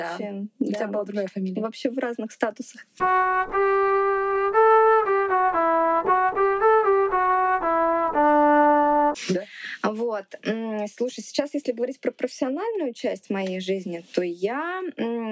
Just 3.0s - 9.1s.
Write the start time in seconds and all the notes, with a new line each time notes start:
3.00 F#4
3.53 G4
4.53 A4
5.05 G4
5.29 F#4
5.53 E4
6.07 F#4
6.35 G4
6.60 A4
6.84 G4
7.11 F#4
7.61 E4
8.14 D4